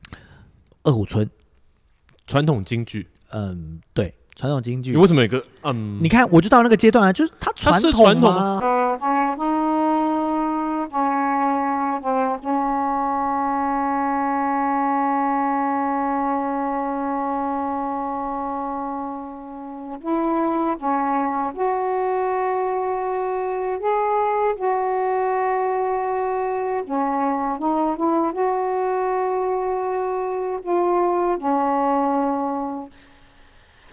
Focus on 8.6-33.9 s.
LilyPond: \new Staff \with { instrumentName = "saxophone" } { \time 4/4 \tempo 4 = 79 b8 cis'8 dis'2 cis'4~ | cis'8 c'8 cis'2.~ | cis'1~ | cis'2. e'4 |
cis'4 fis'2. | gis'4 fis'2. | cis'4 dis'8 e'8 fis'2~ | fis'4 f'4 cis'2 | }